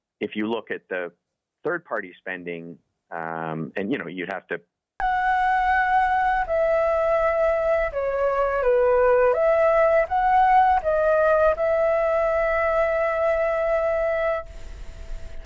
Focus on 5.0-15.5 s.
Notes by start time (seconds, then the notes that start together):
5.00 F#5
6.47 E5
7.92 C#5
8.62 B4
9.33 E5
10.08 F#5
10.82 D#5
11.56 E5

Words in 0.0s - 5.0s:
if you look at the third party spending, um, and you know you'd have to